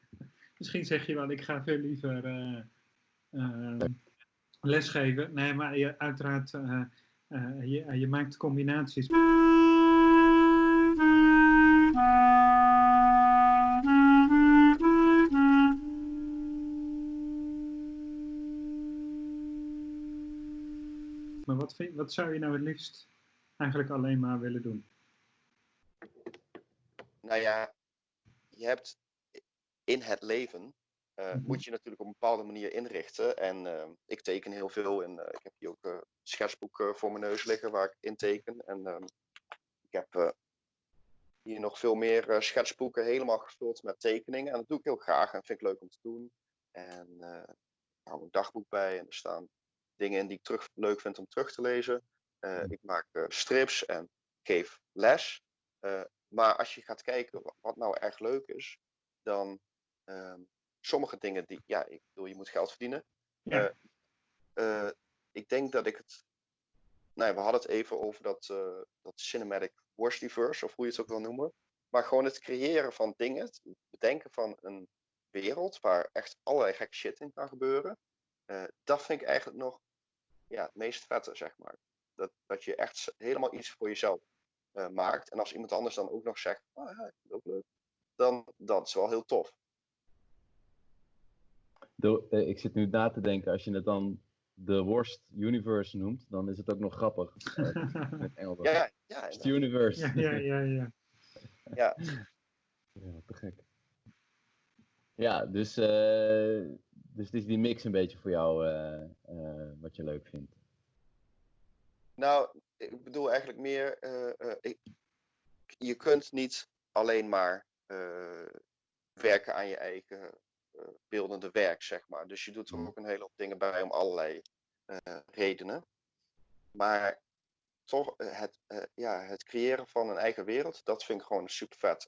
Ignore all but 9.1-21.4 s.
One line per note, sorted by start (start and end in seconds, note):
9.10 10.96 E4
10.96 11.91 D#4
11.93 13.83 B3
13.83 14.27 C#4
14.27 14.75 D4
14.80 15.27 E4
15.29 15.73 C#4
15.73 21.44 D4